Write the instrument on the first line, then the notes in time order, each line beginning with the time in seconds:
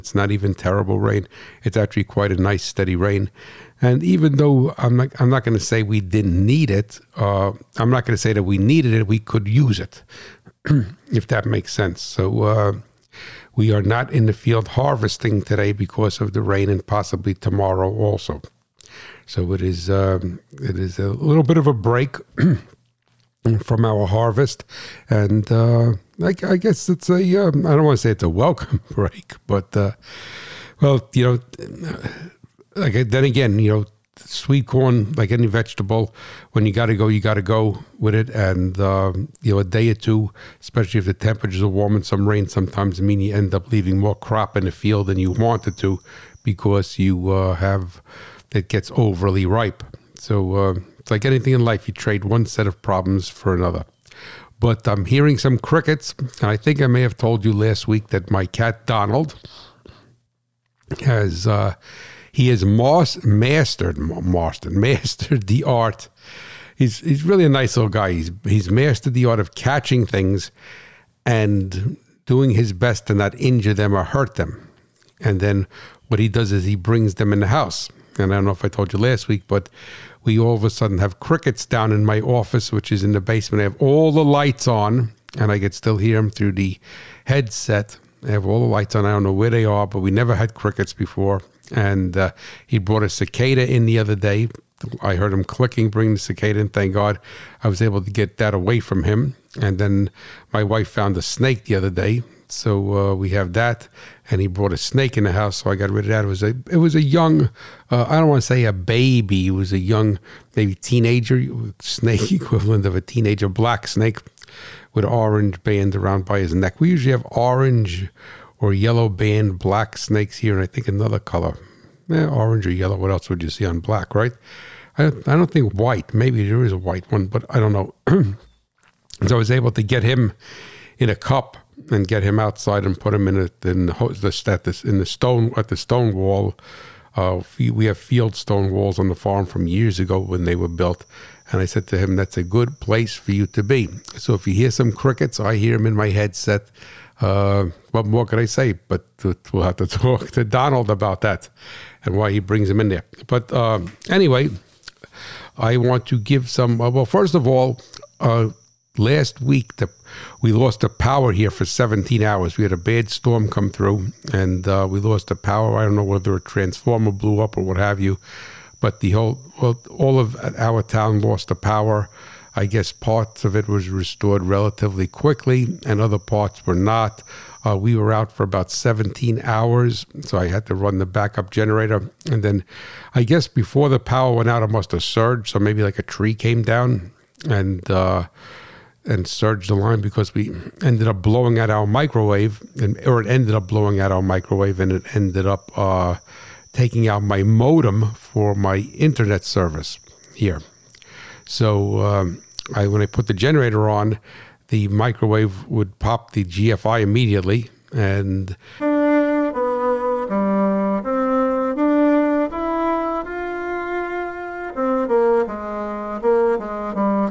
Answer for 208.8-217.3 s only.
bassoon
208.80 D4
209.53 B3
210.28 G3
211.03 C4
211.75 D4
212.50 E4
213.24 F4
214.75 C4
215.08 A#3
215.46 G#3
216.21 A#3
216.58 G#3
216.94 G3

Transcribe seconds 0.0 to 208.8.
It's not even terrible rain. It's actually quite a nice steady rain. And even though I'm not, I'm not going to say we didn't need it, uh, I'm not going to say that we needed it. We could use it, if that makes sense. So uh, we are not in the field harvesting today because of the rain, and possibly tomorrow also. So it is um, it is a little bit of a break from our harvest, and uh, I, I, guess it's a um, I don't want to say it's a welcome break, but uh, well, you know, like then again, you know, sweet corn, like any vegetable, when you got to go, you got to go with it, and uh, you know, a day or two, especially if the temperatures are warm and some rain, sometimes mean you end up leaving more crop in the field than you wanted to because you uh, have it gets overly ripe. So uh, it's like anything in life, you trade one set of problems for another. But I'm hearing some crickets, and I think I may have told you last week that my cat Donald has uh, he has mas- mastered mastered mastered the art. He's he's really a nice little guy. He's he's mastered the art of catching things and doing his best to not injure them or hurt them. And then what he does is he brings them in the house. And I don't know if I told you last week, but we all of a sudden have crickets down in my office, which is in the basement. I have all the lights on, and I could still hear them through the headset. I have all the lights on. I don't know where they are, but we never had crickets before. And uh, he brought a cicada in the other day. I heard him clicking, bringing the cicada in. Thank God I was able to get that away from him. And then my wife found a snake the other day. So uh, we have that, and he brought a snake in the house, so I got rid of that. It was a it was a young, uh, I don't want to say a baby. It was a young, maybe teenager snake equivalent of a teenager black snake with orange band around by his neck. We usually have orange or yellow band black snakes here, and I think another color, eh, orange or yellow. What else would you see on black? Right? I I don't think white. Maybe there is a white one, but I don't know. so I was able to get him in a cup and get him outside and put him in, a, in the, the, in the stone at the stone wall Uh, we have fieldstone walls on the farm from years ago when they were built. And I said to him, that's a good place for you to be. So if you hear some crickets, I hear them in my headset. Uh, what more can I say? But we'll have to talk to Donald about that and why he brings them in there. But um, anyway, I want to give some. Uh, well, first of all, uh, last week the, we lost the power here for 17 hours. We had a bad storm come through, and uh, we lost the power. I don't know whether a transformer blew up or what have you, but the whole well, all of our town lost the power. I guess parts of it was restored relatively quickly, and other parts were not. Uh, we were out for about 17 hours, so I had to run the backup generator. And then I guess before the power went out, it must have surged. So maybe like a tree came down and uh, and surged the line because we ended up blowing out our microwave, and or it ended up blowing out our microwave, and it ended up uh, taking out my modem for my internet service here. So um, I, when I put the generator on, the microwave would pop the GFI immediately, and